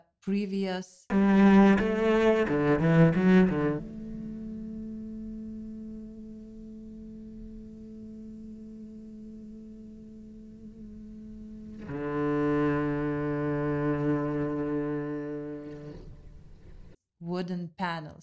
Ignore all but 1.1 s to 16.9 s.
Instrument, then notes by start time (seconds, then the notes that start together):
cello
1.10 G3
1.79 A3
2.49 D3
2.79 E3
3.15 F#3
3.49 D3
3.78 A3
11.87 D3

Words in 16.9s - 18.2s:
wooden panels.